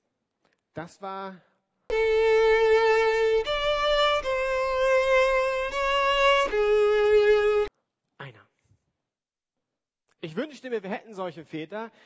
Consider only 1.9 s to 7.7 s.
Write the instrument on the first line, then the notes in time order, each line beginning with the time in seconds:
violin
1.90 A4
3.45 D5
4.23 C5
5.71 C#5
6.50 G#4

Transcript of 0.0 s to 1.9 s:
Das war